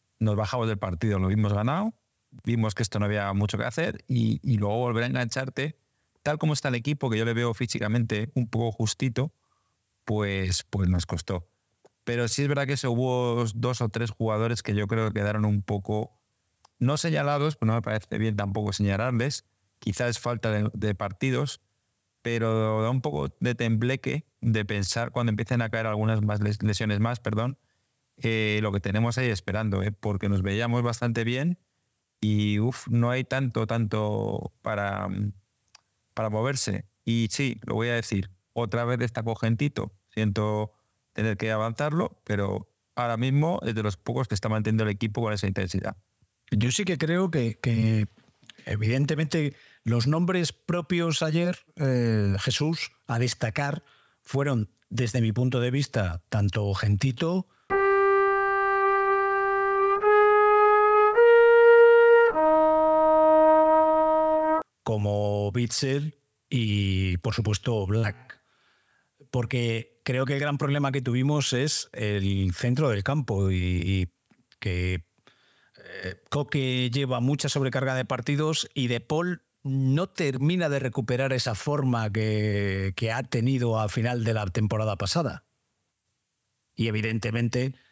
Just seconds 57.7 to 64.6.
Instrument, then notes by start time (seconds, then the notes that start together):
trombone
57.70 G4
60.01 G#4
61.15 A#4
62.33 D#4